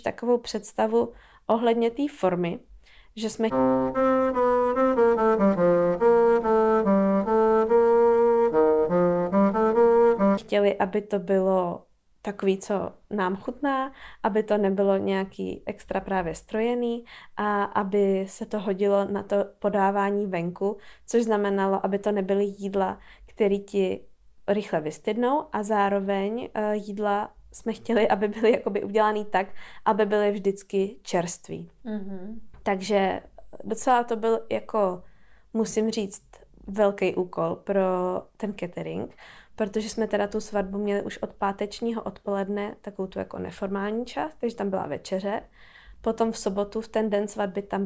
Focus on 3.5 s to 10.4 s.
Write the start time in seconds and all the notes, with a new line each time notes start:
3.50 C3
3.94 C4
4.33 B3
4.74 C4
4.95 A#3
5.16 A3
5.38 G3
5.55 F3
5.99 A#3
6.42 A3
6.83 G3
7.24 A3
7.68 A#3
8.51 D#3
8.88 F3
9.31 G3
9.52 A3
9.73 A#3
10.18 G3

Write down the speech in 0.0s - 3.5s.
takovou představu ohledně té formy, že jsme